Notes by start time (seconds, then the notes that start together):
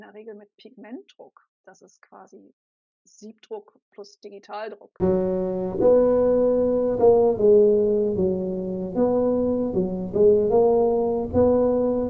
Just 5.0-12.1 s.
5.00 F#3
5.80 B3
6.99 A#3
7.37 G#3
8.16 F#3
8.95 B3
9.73 F#3
10.14 G#3
10.50 A#3
11.33 B3